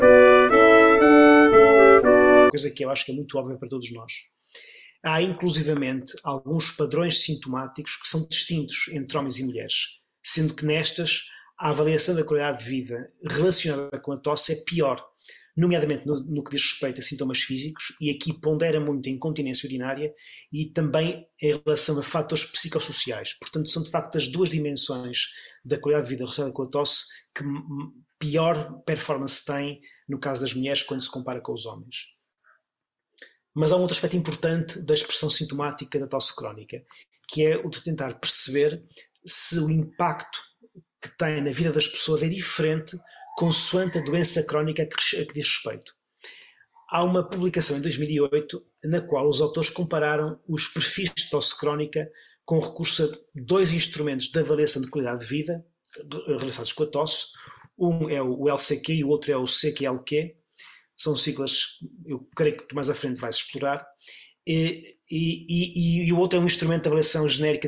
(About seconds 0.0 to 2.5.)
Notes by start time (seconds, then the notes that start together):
0.00 B3 F#4 B4 D5
0.48 C#4 E4 A4 E5
0.99 D4 F#5
1.51 A3 C#4 E5
1.76 G4
2.02 B3 D4 F#4 D5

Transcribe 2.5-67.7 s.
coisa que eu acho que é muito óbvia para todos nós. Há inclusivamente alguns padrões sintomáticos que são distintos entre homens e mulheres, sendo que nestas a avaliação da qualidade de vida relacionada com a tosse é pior, nomeadamente no, no, que diz respeito a sintomas físicos, e aqui pondera muito a incontinência urinária e também em relação a fatores psicossociais. Portanto, são de facto as duas dimensões da qualidade de vida relacionada com a tosse que pior performance tem no caso das mulheres quando se compara com os homens. Mas há um outro aspecto importante da expressão sintomática da tosse crónica, que é o de tentar perceber se o impacto que tem na vida das pessoas é diferente consoante a doença crónica a que diz respeito. Há uma publicação em 2008 na qual os autores compararam os perfis de tosse crónica com recurso a dois instrumentos de avaliação de qualidade de vida relacionados com a tosse, um é o LCQ e o outro é o CQLQ. São siglas, eu creio que tu mais à frente vais explorar. E, e, e, e, o outro é um instrumento de avaliação genérica